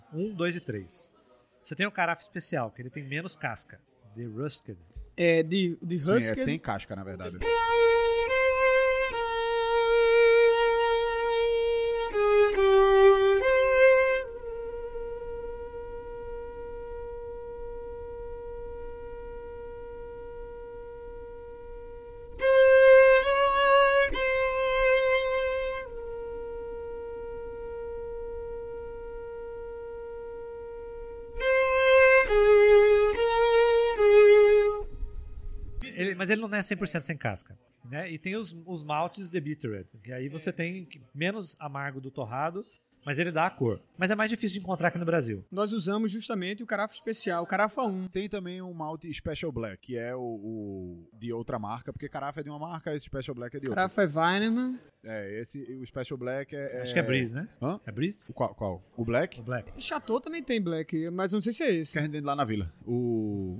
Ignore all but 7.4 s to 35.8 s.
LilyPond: \new Staff \with { instrumentName = "violin" } { \time 4/4 \tempo 4 = 70 ais'4 c''4 ais'2~ | ais'4. gis'8 g'4 c''4 | ais'1~ | ais'1~ |
ais'4. c''4 cis''4 c''8~ | c''4. ais'2~ ais'8~ | ais'1 | c''4 gis'4 ais'4 gis'4 | }